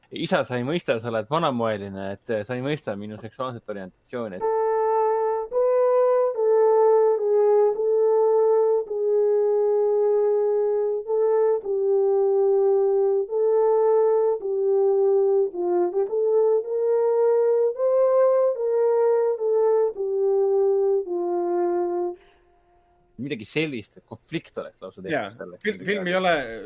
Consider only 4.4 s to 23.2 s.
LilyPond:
\new Staff \with { instrumentName = "horn" } { \time 4/4 \tempo 4 = 108 a'2 b'4. a'8~ | a'4 gis'4 a'2 | gis'1 | a'4 g'2. |
a'2 g'2 | f'8. g'16 a'4 ais'2 | c''4. ais'4. a'4 | g'2 f'2 | }